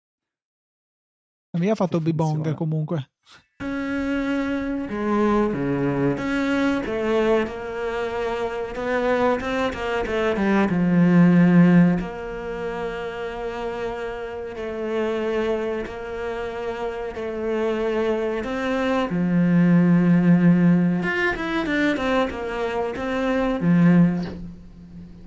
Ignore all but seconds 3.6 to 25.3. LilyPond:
\new Staff \with { instrumentName = "cello" } { \time 4/4 \tempo 4 = 93 cis'2 gis4 cis4 | cis'4 a4 ais2 | b4 c'8 ais8 a8 g8 f4~ | f4 ais2.~ |
ais4 a2 ais4~ | ais4 a2 c'4 | f2. f'8 e'8 | d'8 c'8 ais4 c'4 f4 | }